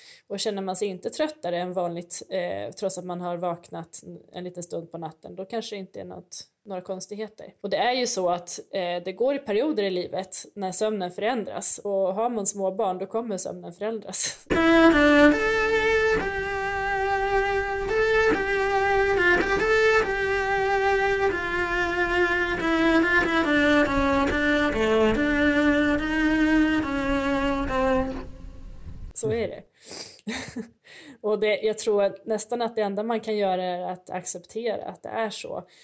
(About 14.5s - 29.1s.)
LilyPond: \new Staff \with { instrumentName = "cello" } { \time 4/4 \tempo 4 = 141 e'4 d'4 a'2 | g'1 | a'4 g'2 f'8 g'8 | a'4 g'2. |
f'2. e'4 | f'8 e'8 d'4 cis'4 d'4 | a4 d'2 dis'4~ | dis'4 cis'2 c'4 | }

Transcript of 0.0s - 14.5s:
Och känner man sig inte tröttare än vanligt, eh, trots att man har vaknat en liten stund på natten, då kanske det inte är något några konstigheter. Och det är ju så att eh, det går i perioder i livet när sömnen förändras och har man små barn då kommer sömnen förändras.